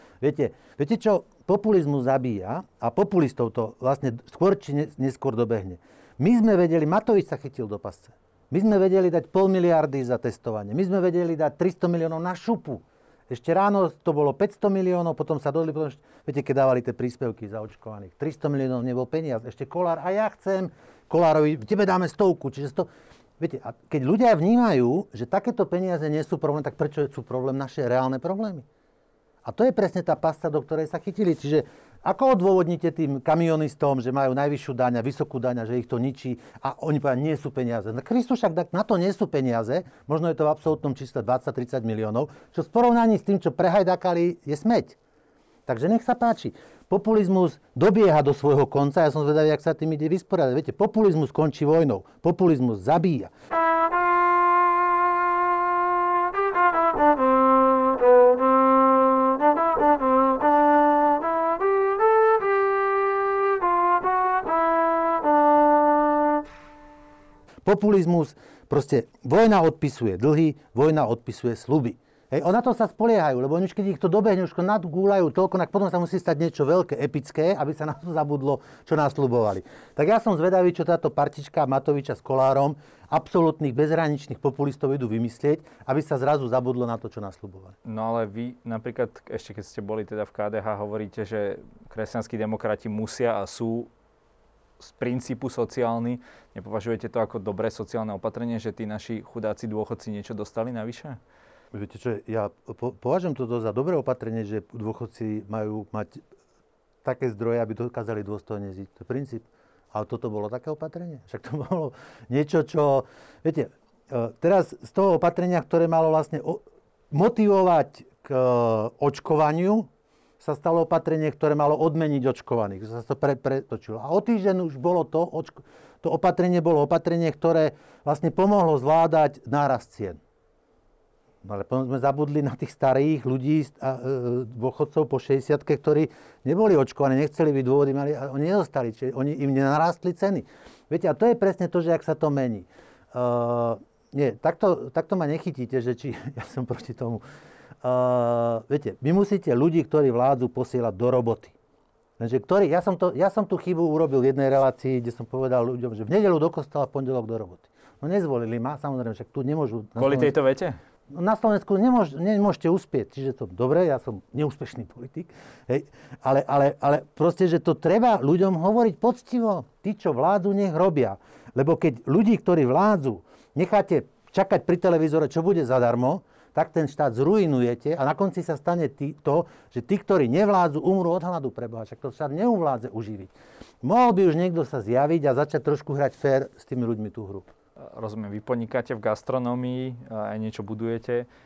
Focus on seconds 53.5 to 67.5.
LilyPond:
\new Staff \with { instrumentName = "trombone" } { \time 4/4 \tempo 4 = 148 e'4 f'2.~ | f'2. g'8 f'8 | e'8 d'8 c'2 b4 | c'2~ c'8 d'8 e'8 d'8 |
c'4 d'2 e'4 | g'4 a'4 g'2~ | g'4 f'4 fis'4 e'4~ | e'4 d'2. | }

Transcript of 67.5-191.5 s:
Populizmus, proste vojna odpisuje dlhy, vojna odpisuje sluby. Hej, na to sa spoliehajú, lebo už keď ich to dobehne, už nadgúľajú toľko, tak potom sa musí stať niečo veľké, epické, aby sa to zabudlo, čo nás slubovali. Tak ja som zvedavý, čo táto partička Matoviča s Kolárom, absolútnych bezhraničných populistov idú vymyslieť, aby sa zrazu zabudlo na to, čo nás slubovali. No ale vy napríklad, ešte keď ste boli teda v KDH, hovoríte, že kresťanskí demokrati musia a sú z princípu sociálny. Nepovažujete to ako dobré sociálne opatrenie, že tí naši chudáci dôchodci niečo dostali navyše? Viete čo, ja po, považujem toto za dobré opatrenie, že dôchodci majú mať také zdroje, aby dokázali dôstojne žiť. To je princíp. Ale toto bolo také opatrenie. Však to bolo niečo, čo... Viete, e, teraz z toho opatrenia, ktoré malo vlastne motivovať k e, očkovaniu, sa stalo opatrenie, ktoré malo odmeniť očkovaných. Sa to pre, pretočilo. A o týždeň už bolo to, očko, to opatrenie bolo opatrenie, ktoré vlastne pomohlo zvládať nárast cien. No ale potom sme zabudli na tých starých ľudí, e, dôchodcov po 60 ktorí neboli očkovaní, nechceli byť dôvody, mali, a oni nezostali, čiže oni im nenarastli ceny. Viete, a to je presne to, že ak sa to mení. Uh, nie, takto, takto ma nechytíte, že či ja som proti tomu. Uh, viete, vy musíte ľudí, ktorí vládzu, posielať do roboty. Lenže ktorý, ja som, to, ja som tú chybu urobil v jednej relácii, kde som povedal ľuďom, že v nedelu do kostola, v pondelok do roboty. No nezvolili ma, samozrejme, však tu nemôžu... Kvôli tejto vete? No, na Slovensku nemôž, nemôžete uspieť, čiže to dobre, ja som neúspešný politik, hej, ale, ale, ale proste, že to treba ľuďom hovoriť poctivo. Tí, čo vládzu, nech robia. Lebo keď ľudí, ktorí vládzu, necháte čakať pri televízore, čo bude zadarmo, tak ten štát zrujnujete a na konci sa stane tý, to, že tí, ktorí nevládzu, umrú od hladu preboha. Však to štát neuvládze uživiť. Mohol by už niekto sa zjaviť a začať trošku hrať fér s tými ľuďmi tú hru. Rozumiem, vy podnikáte v gastronómii, aj niečo budujete